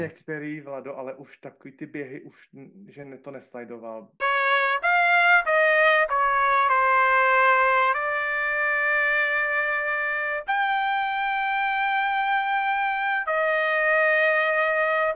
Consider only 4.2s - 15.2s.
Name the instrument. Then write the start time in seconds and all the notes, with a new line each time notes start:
trumpet
4.20 C#5
4.82 F5
5.45 D#5
6.09 C#5
6.69 C5
7.94 D5
10.47 G5
13.26 D#5